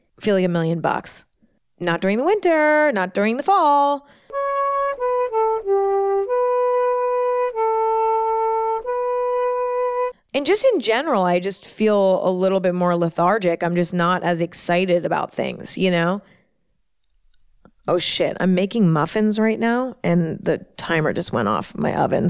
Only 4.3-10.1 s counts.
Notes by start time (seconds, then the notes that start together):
4.30 C#5
4.97 B4
5.29 A4
5.61 G4
6.26 B4
7.52 A4
8.83 B4